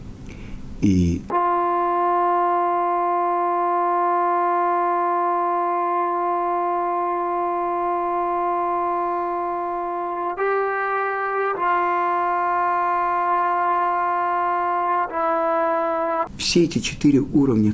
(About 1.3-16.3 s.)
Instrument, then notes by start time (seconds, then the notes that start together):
trombone
1.30 F4
10.37 G4
11.56 F4
15.09 E4